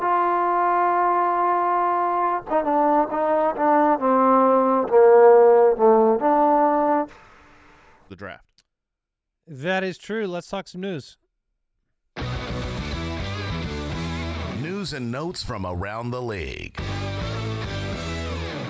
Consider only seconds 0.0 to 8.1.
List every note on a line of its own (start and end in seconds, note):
0.00 2.43 F4
2.49 2.64 D#4
2.64 3.08 D4
3.10 3.55 D#4
3.56 3.99 D4
3.99 4.87 C4
4.88 5.76 A#3
5.76 6.19 A3
6.19 7.07 D4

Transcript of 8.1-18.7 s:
the draft. That is true. Let's talk some news. News and notes from around the league.